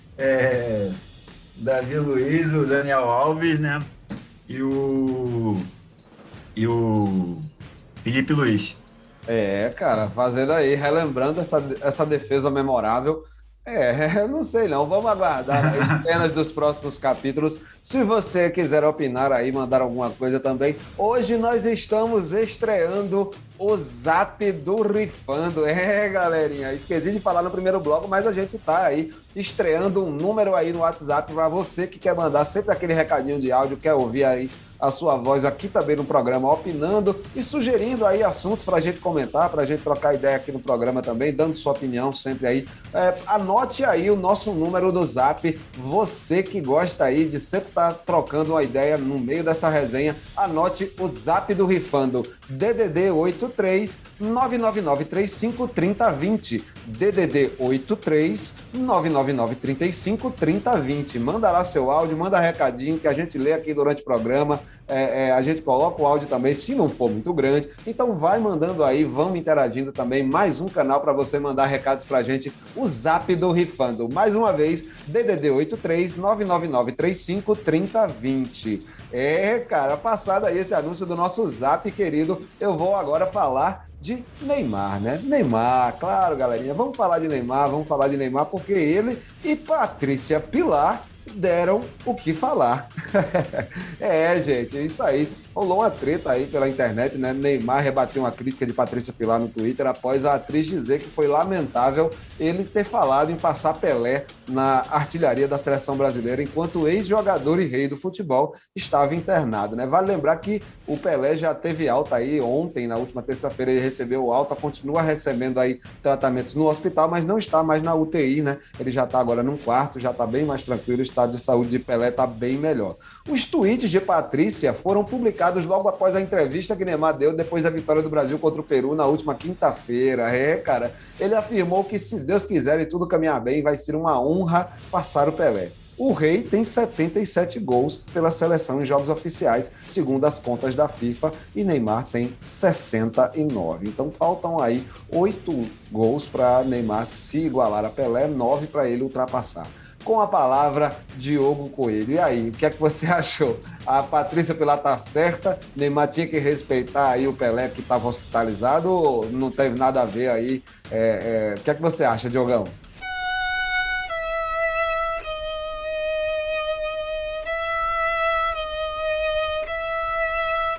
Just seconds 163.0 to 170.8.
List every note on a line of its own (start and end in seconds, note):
163.00 164.09 F#5
164.09 165.20 E5
165.24 167.45 D#5
167.45 168.55 E5
168.55 169.66 D#5
169.67 170.78 E5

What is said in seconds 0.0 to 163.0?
é, Davi Luiz, o Daniel Alves, né? E o, e o Felipe Luiz. É, cara, fazendo aí, relembrando essa, essa defesa memorável. É, não sei não, vamos aguardar as cenas dos próximos capítulos. Se você quiser opinar aí, mandar alguma coisa também. Hoje nós estamos estreando o Zap do Rifando. É, galerinha, esqueci de falar no primeiro bloco, mas a gente tá aí estreando um número aí no WhatsApp para você que quer mandar sempre aquele recadinho de áudio, quer ouvir aí a sua voz aqui também no programa, opinando e sugerindo aí assuntos para a gente comentar, para a gente trocar ideia aqui no programa também, dando sua opinião sempre aí. É, anote aí o nosso número do Zap, você que gosta aí de sempre estar tá trocando uma ideia no meio dessa resenha, anote o Zap do Rifando, DDD 83 99935 3020, DDD 83 99935 3020. Manda lá seu áudio, manda recadinho que a gente lê aqui durante o programa é, é, a gente coloca o áudio também, se não for muito grande. Então vai mandando aí, vamos interagindo também. Mais um canal para você mandar recados para a gente, o Zap do Rifando. Mais uma vez, DDD 83 99935 3020. É, cara, passado aí esse anúncio do nosso Zap querido, eu vou agora falar de Neymar, né? Neymar, claro, galerinha. Vamos falar de Neymar, vamos falar de Neymar, porque ele e Patrícia Pilar deram o que falar. é, gente, é isso aí. Rolou uma treta aí pela internet, né? Neymar rebateu uma crítica de Patrícia Pilar no Twitter após a atriz dizer que foi lamentável ele ter falado em passar Pelé na artilharia da seleção brasileira enquanto ex-jogador e rei do futebol estava internado, né? Vale lembrar que o Pelé já teve alta aí ontem, na última terça-feira ele recebeu alta, continua recebendo aí tratamentos no hospital, mas não está mais na UTI, né? Ele já está agora num quarto, já está bem mais tranquilo, o estado de saúde de Pelé está bem melhor. Os tweets de Patrícia foram publicados logo após a entrevista que Neymar deu depois da vitória do Brasil contra o Peru na última quinta-feira. É, cara, ele afirmou que se Deus quiser e tudo caminhar bem, vai ser uma honra passar o Pelé. O Rei tem 77 gols pela seleção em jogos oficiais, segundo as contas da FIFA, e Neymar tem 69. Então faltam aí oito gols para Neymar se igualar a Pelé, nove para ele ultrapassar. Com a palavra Diogo Coelho. E aí, o que é que você achou? A Patrícia Pilar tá certa? Neymar tinha que respeitar aí o Pelé que estava hospitalizado ou não teve nada a ver aí? É, é... O que é que você acha, Diogão?